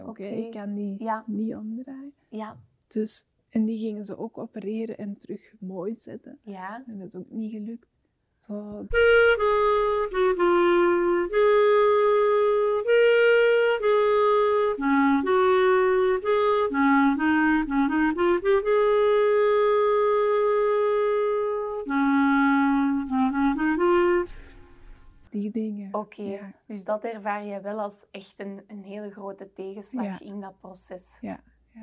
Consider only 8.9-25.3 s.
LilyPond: \new Staff \with { instrumentName = "clarinet" } { \time 4/4 \tempo 4 = 125 ais'4 gis'4. fis'8 f'4~ | f'4 gis'2.~ | gis'16 ais'2 gis'4.~ gis'16~ | gis'16 cis'4 fis'2 gis'8.~ |
gis'16 cis'4 dis'4 cis'8 dis'8 f'8 g'16~ | g'16 gis'2.~ gis'8.~ | gis'2. cis'4~ | cis'4. c'8 cis'8 dis'8 f'4 | }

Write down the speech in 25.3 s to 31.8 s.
die dingen. Oké, Ja, dus dat ervaar je wel als echt een, een hele grote tegenslag Ja. in dat proces. ja, ja.